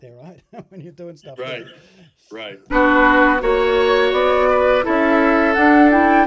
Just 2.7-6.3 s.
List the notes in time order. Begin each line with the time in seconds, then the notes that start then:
2.70 B3 D4 F#4 B4
3.40 A#3 F#4 C#5
4.12 B3 D5
4.50 B4
4.82 C#4 E4 A4 E5
5.53 D4 F#5
5.91 E4 G5